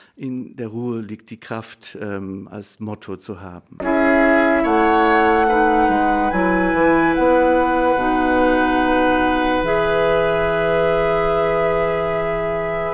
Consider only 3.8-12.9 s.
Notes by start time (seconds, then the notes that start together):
3.80 C#4 E4 G#4 E5
4.63 A3 C#5 F#5
5.48 D#4 B4
5.88 G#3
6.30 F#3 E4 G#5
6.73 E3
7.14 B3 F#5
7.95 B2 D#4
9.62 E3 G#4 E5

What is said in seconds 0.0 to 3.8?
in der Ruhe liegt die Kraft ähm, als Motto zu haben.